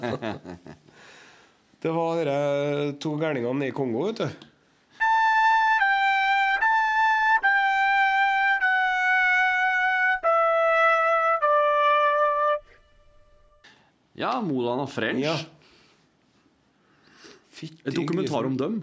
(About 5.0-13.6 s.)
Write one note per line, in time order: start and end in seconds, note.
5.00 5.79 A5
5.79 6.59 G5
6.60 7.40 A5
7.42 8.60 G5
8.60 10.20 F#5
10.23 11.41 E5
11.41 12.61 D5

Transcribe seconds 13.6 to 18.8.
Ja, Moland og French. Ja. Et dokumentar om dem?